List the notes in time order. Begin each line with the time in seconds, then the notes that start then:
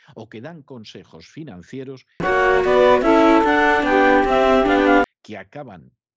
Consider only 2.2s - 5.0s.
2.20 A#3 F#4 C#5 F#5
2.63 B3 B4 D5
3.01 C#4 E4 A4 E5
3.44 D4 F#5
3.82 B3 G4 G5
4.24 C4 E5
4.63 B3 D4 F5
4.78 G5
4.86 F5